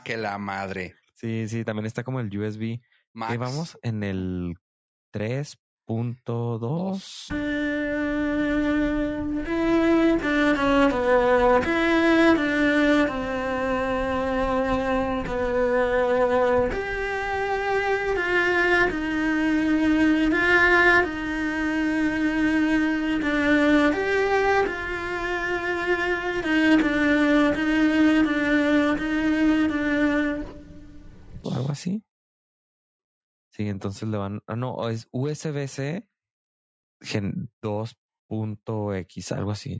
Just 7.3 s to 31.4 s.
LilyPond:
\new Staff \with { instrumentName = "cello" } { \time 4/4 \tempo 4 = 83 d'2. e'4 | d'8 cis'8 b4 e'4 d'4 | c'2. b4~ | b4 g'2 f'4 |
dis'2 f'4 dis'4~ | dis'2 d'4 g'4 | f'2~ f'8 dis'8 d'4 | dis'4 d'4 dis'4 d'4 | }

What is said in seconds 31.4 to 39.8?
o algo así. Sí, entonces le van. Ah, no, es USB-C gen 2.x, algo así.